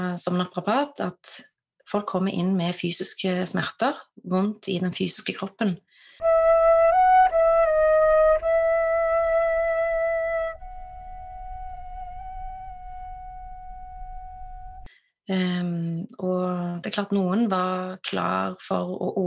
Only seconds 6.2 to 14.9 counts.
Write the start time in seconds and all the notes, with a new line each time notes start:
6.20 E5
6.92 F#5
7.31 E5
7.65 D#5
8.41 E5
10.53 F#5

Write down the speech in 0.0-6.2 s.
som naprapat, at folk kommer inn med fysiske smerter, vondt i den fysiske kroppen.